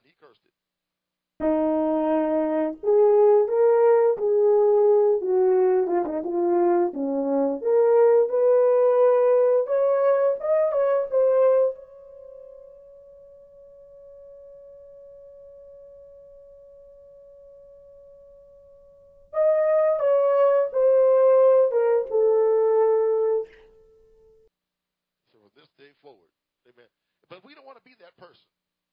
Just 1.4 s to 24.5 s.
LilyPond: \new Staff \with { instrumentName = "horn" } { \time 4/4 \tempo 4 = 87 dis'2 gis'4 ais'4 | gis'4. fis'4 f'16 dis'16 f'4 | cis'4 ais'4 b'2 | cis''4 dis''8 cis''8 c''4 cis''4~ |
cis''1~ | cis''1~ | cis''2 dis''4 cis''4 | c''4. ais'8 a'2 | }